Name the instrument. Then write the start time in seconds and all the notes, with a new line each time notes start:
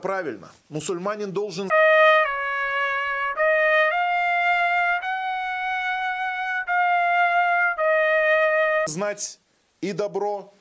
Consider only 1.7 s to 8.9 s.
trumpet
1.70 D#5
2.24 C#5
3.36 D#5
3.90 F5
5.01 F#5
6.67 F5
7.77 D#5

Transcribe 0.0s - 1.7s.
правильно. Мусульманин должен